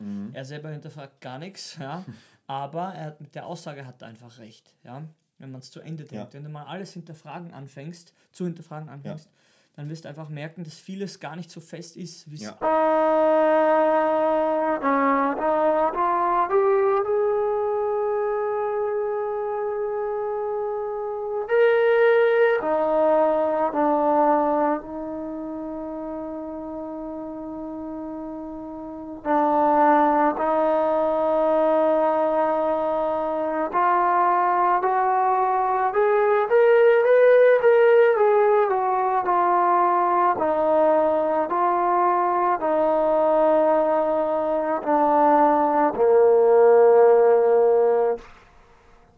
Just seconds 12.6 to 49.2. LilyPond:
\new Staff \with { instrumentName = "trombone" } { \time 4/4 \tempo 4 = 54 dis'2 cis'8 dis'8 f'8 g'8 | gis'1 | ais'4 dis'4 d'4 dis'4~ | dis'2. d'4 |
dis'2. f'4 | fis'4 gis'8 ais'8 b'8 ais'8 gis'8 fis'8 | f'4 dis'4 f'4 dis'4~ | dis'4 d'4 ais2 | }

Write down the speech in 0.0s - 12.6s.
Mhm. Er selber hinterfragt gar nichts, ja. Aber er hat, mit der Aussage hat er einfach recht, ja. Wenn man es zu Ende denkt. Ja. Wenn du mal alles hinterfragen anfängst, zu hinterfragen anfängst, ja. dann wirst du einfach merken, dass vieles gar nicht so fest ist, wie es ja.